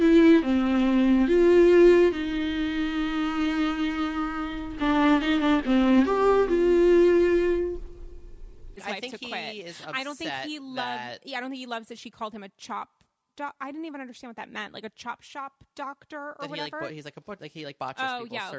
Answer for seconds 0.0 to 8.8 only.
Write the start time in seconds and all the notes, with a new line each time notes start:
0.00 E4
0.42 C4
1.27 F4
2.11 D#4
4.79 D4
5.21 D#4
5.39 D4
5.65 C4
6.05 G4
6.48 F4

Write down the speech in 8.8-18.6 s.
his wife to quit. I don't think he loves. Yeah, I don't think he loves that she called him a chop. Do- I didn't even understand what that meant, like a chop shop doctor or That he like whatever. bo- he's like a like he like botches Oh, people's yeah, surgeries.